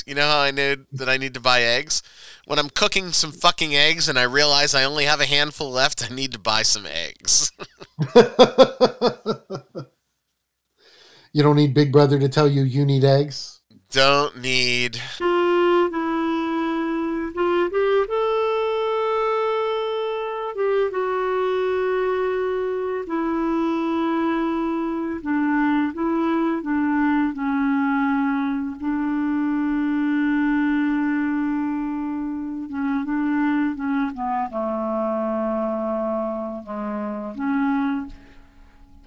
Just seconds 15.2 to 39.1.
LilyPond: \new Staff \with { instrumentName = "clarinet" } { \time 4/4 \tempo 4 = 84 f'4 e'2 f'8 g'8 | a'2.~ a'8 g'8 | fis'2. e'4~ | e'2 d'4 e'4 |
d'4 cis'2 d'4~ | d'1~ | d'8 cis'8 d'4 cis'8 b8 a4~ | a2 gis4 cis'4 | }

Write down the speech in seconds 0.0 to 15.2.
You know how I know that I need to buy eggs? When I'm cooking some fucking eggs and I realize I only have a handful left, I need to buy some eggs. you don't need Big Brother to tell you you need eggs. don't need